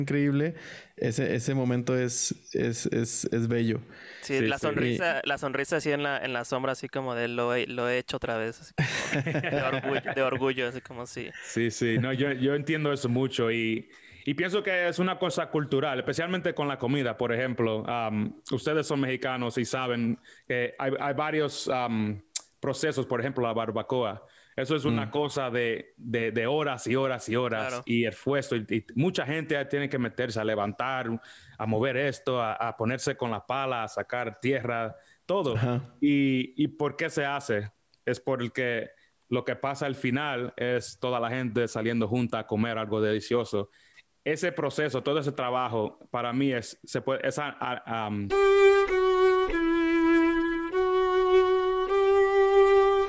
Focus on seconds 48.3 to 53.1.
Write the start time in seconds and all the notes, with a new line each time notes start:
48.30 G4
48.88 F#4
49.52 E4
50.71 F#4
51.88 G4